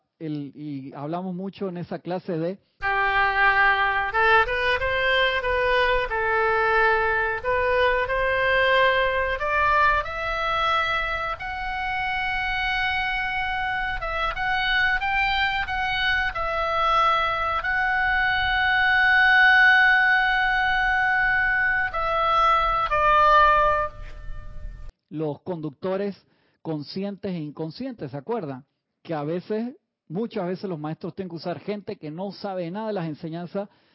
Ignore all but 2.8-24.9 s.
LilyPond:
\new Staff \with { instrumentName = "oboe" } { \time 4/4 \tempo 4 = 91 g'2 a'8 b'8 c''4 | b'4 a'2 b'4 | c''2 d''4 e''4~ | e''4 fis''2.~ |
fis''4 e''8 fis''4 g''4 fis''8~ | fis''8 e''2 fis''4.~ | fis''1~ | fis''4 e''4. d''4. | }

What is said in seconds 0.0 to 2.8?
el, y hablamos mucho en esa clase de